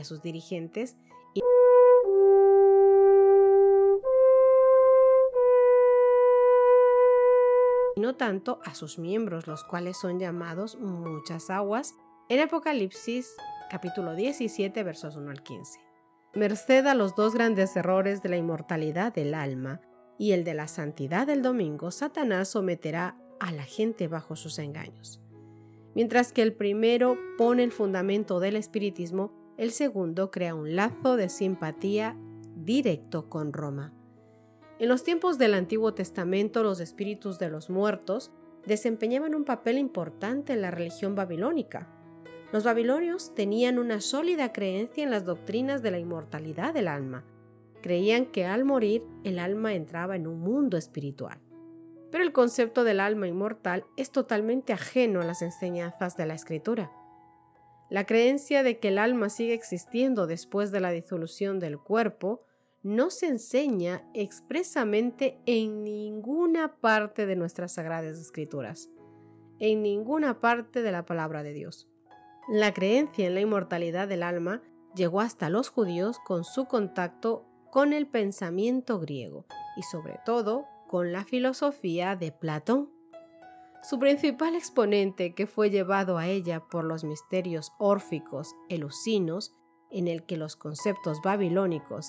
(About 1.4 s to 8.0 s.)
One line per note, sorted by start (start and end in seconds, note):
1.40 2.03 B4
2.03 4.01 G4
4.03 5.32 C5
5.32 7.96 B4